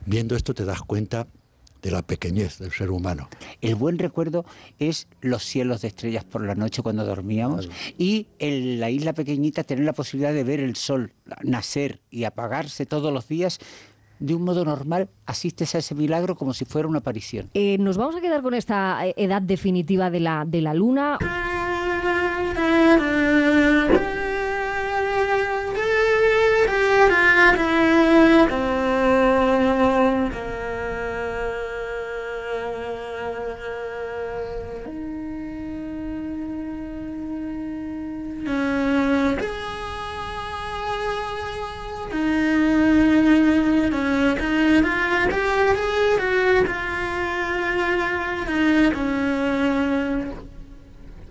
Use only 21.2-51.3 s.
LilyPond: \new Staff \with { instrumentName = "cello" } { \time 4/4 \tempo 4 = 66 f'4. e'8 d'4 g'4~ | g'4 a'4 g'8 f'8 e'4 | c'2 ais2~ | ais2. dis'4~ |
dis'2. cis'4 | gis'2. dis'4~ | dis'4 cis'8 dis'8 f'8 g'8 gis'8 fis'8 | f'2 dis'8 cis'4. | }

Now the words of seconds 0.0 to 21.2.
Viendo esto te das cuenta de la pequeñez del ser humano. El buen recuerdo es los cielos de estrellas por la noche cuando dormíamos Claro. y en la isla pequeñita tener la posibilidad de ver el sol nacer y apagarse todos los días de un modo normal, asistes a ese milagro como si fuera una aparición. Eh, ¿Nos vamos a quedar con esta eh, edad definitiva de la, de la luna